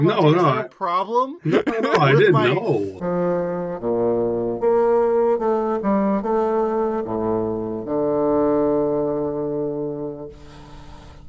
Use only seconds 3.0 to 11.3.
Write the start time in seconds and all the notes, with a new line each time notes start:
3.00 F3
3.79 A#2
4.60 A#3
5.38 A3
5.82 G3
6.22 A3
7.04 A2
7.85 D3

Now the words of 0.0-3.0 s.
No, Monty, is no, there I- a problem? No, no, no, I didn't my know.